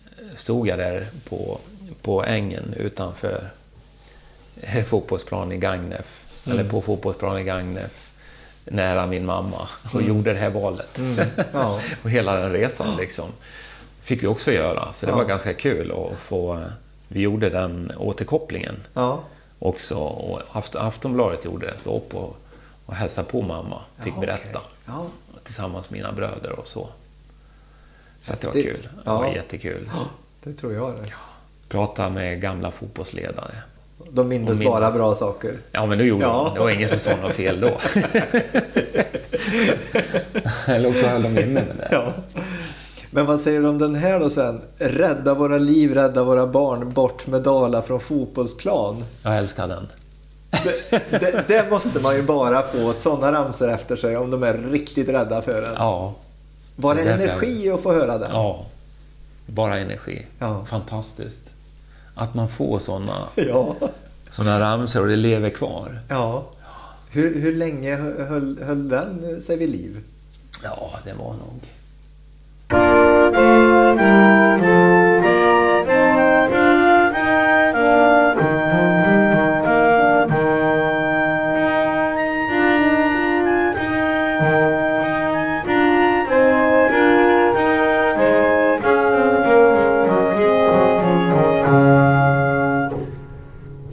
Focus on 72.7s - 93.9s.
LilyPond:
<<
  \new Staff \with { instrumentName = "clarinet" } { \time 4/4 \tempo 4 = 95 ais'4 f''4 g''4 a''4 | ais''4 a''8 g''8 f''4 g''4 | f''4 g''2 f''4 | g''2. ais''4~ |
ais''4 gis''8 g''2~ g''8 | gis''8 ais''4 gis''2 g''8~ | g''8 gis''4 f''2 dis''8~ | dis''4 cis''8 dis''8 f''2 | }
  \new Staff \with { instrumentName = "saxophone" } { \time 4/4 f'4 c''4 ais'4 a'4 | d''4 c''4. ais'4.~ | ais'1~ | ais'1~ |
ais'1~ | ais'4. c''4 ais'4.~ | ais'8 c''4 gis'4 ais'4. | gis'1 | }
  \new Staff \with { instrumentName = "horn" } { \time 4/4 d'4 f'4 e'4 f'4~ | f'4 dis'4 f'4 dis'4 | d'4 dis'2~ dis'8 d'8 | dis'2.~ dis'8 f'8 |
dis'8 f'4 dis'2~ dis'8~ | dis'8 f'4 dis'4 f'4 dis'8~ | dis'4. cis'2~ cis'8 | c'4 cis'2. | }
  \new Staff \with { instrumentName = "double bass" } { \time 4/4 ais4 a4 g4 f4 | ais4 c'4 d'4 dis'4 | ais4 dis8 f8 g8 dis8 ais4 | dis2 dis'4. d'8~ |
d'4. dis'4 dis4 dis'8~ | dis'8 d'4 c'4 d'4 dis'8~ | dis'8 gis4 cis'8 c'8 ais8 gis8 fis8 | gis8 fis8 f8 dis8 cis2 | }
>>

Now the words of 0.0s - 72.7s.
stod jag där på, på ängen utanför fotbollsplan i Gagnef. Mm. Eller på fotbollsplan i Gagnef. Nära min mamma. Och gjorde det här valet. Mm. Ja. och hela den resan liksom. Fick vi också göra. Så det Ja. var ganska kul att få... Vi gjorde den återkopplingen ja. också. Och Aft- Aftonbladet gjorde det. Vi var uppe och, och hälsade på mamma. Fick Jaha, berätta. Ja. Tillsammans med mina bröder och så. Så det var kul. Det var jättekul. Det tror jag det. Prata med gamla fotbollsledare. De mindes bara bra saker. Ja, men det gjorde Ja. de. Det var ingen som sa något fel då. Eller också höll de inne med det. Ja. Men vad säger du om den här då Sven? Rädda våra liv, rädda våra barn, bort med Dala från fotbollsplan. Jag älskar den. Det, det, det måste man ju bara få sådana ramsor efter sig om de är riktigt rädda för en. Ja, Var det det energi att få höra den? ja. Bara energi. Ja. Fantastiskt. Att man får såna, Ja. såna ramsor och det lever kvar. ja. Hur, hur länge höll, höll den sig vid liv? Ja, det var nog...